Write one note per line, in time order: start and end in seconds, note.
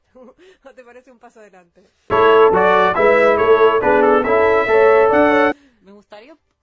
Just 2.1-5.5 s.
2.10 2.51 A3
2.10 2.53 E4
2.10 2.96 A4
2.10 2.53 C#5
2.51 2.94 F#3
2.51 2.94 F#4
2.51 2.94 D5
2.94 3.39 G#3
2.94 3.80 E4
2.94 3.37 B4
2.94 3.37 E5
3.37 3.82 A3
3.37 3.80 A4
3.37 3.80 C#5
3.81 4.25 B3
3.81 4.24 D4
3.81 4.23 G#4
3.81 4.02 B4
4.02 4.23 A4
4.23 4.66 C#4
4.23 4.67 E4
4.23 4.66 A4
4.23 5.09 E5
4.66 5.09 A3
4.66 5.52 A4
4.66 5.09 C#5
5.09 5.52 D4
5.09 5.30 D5
5.09 5.52 F#5
5.30 5.51 C#5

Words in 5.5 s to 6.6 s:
Me gustaría